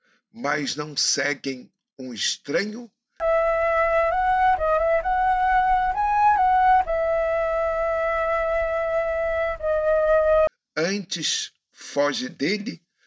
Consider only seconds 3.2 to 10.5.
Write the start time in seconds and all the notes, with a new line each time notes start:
3.20 E5
4.10 F#5
4.57 D#5
4.78 E5
5.02 F#5
5.94 G#5
6.37 F#5
6.85 E5
9.59 D#5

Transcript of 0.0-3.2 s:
mas não seguem um estranho,